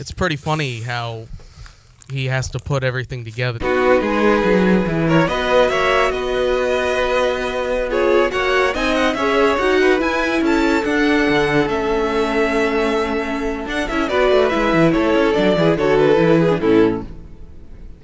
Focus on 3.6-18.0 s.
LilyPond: <<
  \new Staff \with { instrumentName = "violin" } { \time 4/4 \tempo 4 = 143 b'2.~ b'8 cis''8 | dis''4 e''4 dis''2~ | dis''2~ dis''16 cis''4 fis''8.~ | fis''16 gis''8 fis''8 e''4 fis''4 gis''8.~ |
gis''16 a''4 fis''2 e''8.~ | e''1 | fis''8 e''8 d''4 e''4 cis''4 | d''4 cis''8 b'4. a'4 | }
  \new Staff \with { instrumentName = "violin" } { \time 4/4 fis'4 gis'2~ gis'8 ais'8 | b'4 cis''4 b'2~ | b'2~ b'16 gis'4 cis''8.~ | cis''16 dis''4 cis''4. b'4~ b'16~ |
b'16 a'2.~ a'8.~ | a'1~ | a'4 b'2 a'4~ | a'8 gis'8 a'4. gis'8 e'4 | }
  \new Staff \with { instrumentName = "viola" } { \time 4/4 dis'2. e'4 | fis'1~ | fis'2~ fis'16 f'4 fis'8.~ | fis'16 dis'4 gis'4 fis'4 e'8.~ |
e'4~ e'16 d'2 cis'8.~ | cis'1 | d'8 e'8 fis'4 e'2 | d'8 e'8 fis'4 e'8. d'16 cis'4 | }
  \new Staff \with { instrumentName = "cello" } { \time 4/4 b4 gis4 fis4 e4 | b4 ais4 b2~ | b2.~ b16 ais8.~ | ais16 c'4 cis'4 dis'4 e'8.~ |
e'16 cis'4 d'4 d4 a8.~ | a1 | d'8 cis'8 b8 a8 gis8 e8 a8 cis'8 | fis8 e8 d4 e4 a,4 | }
>>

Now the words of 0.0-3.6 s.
it's pretty funny how he has to put everything together.